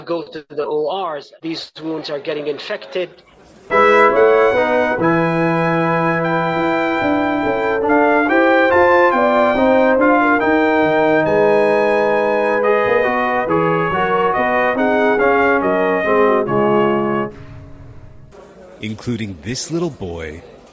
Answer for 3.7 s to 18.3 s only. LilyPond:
<<
  \new Staff \with { instrumentName = "trumpet" } { \time 4/4 \tempo 4 = 141 e''4 fis''2 gis''4~ | gis''2 g''2~ | g''4.~ g''16 f''4 g''4 a''16~ | a''8. g''2 f''4 g''16~ |
g''4.~ g''16 gis''2~ gis''16~ | gis''4 dis''2 cis''4~ | cis''4 dis''4 fis''4 f''4 | dis''2 cis''2 | }
  \new Staff \with { instrumentName = "horn" } { \time 4/4 b'4 cis''4 b'2~ | b'1~ | b'8. a'2 c''4~ c''16~ | c''8. d''4 c''4. ais'8.~ |
ais'4.~ ais'16 b'2~ b'16~ | b'1 | ais'4 b'4 gis'2 | ais'4 gis'8 fis'8 f'2 | }
  \new Staff \with { instrumentName = "trombone" } { \time 4/4 e'2 dis'4 e'4~ | e'1~ | e'4.~ e'16 d'4 g'4 f'16~ | f'4.~ f'16 dis'4 f'4 dis'16~ |
dis'1~ | dis'4 gis'4 fis'4 gis'4 | fis'2 dis'4 cis'4~ | cis'4 c'4 gis2 | }
  \new Staff \with { instrumentName = "tuba" } { \time 4/4 gis4 a4 b4 e4~ | e2~ e8. e'4 d'16~ | d'8. cis'4 d'4 e'4 f'16~ | f'8. b4 c'4 d'4 dis'16~ |
dis'8. dis4 gis2~ gis16~ | gis4. ais8 b4 e4 | fis4 b4 c'4 cis'4 | fis4 gis4 cis2 | }
>>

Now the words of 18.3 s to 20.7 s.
including this little boy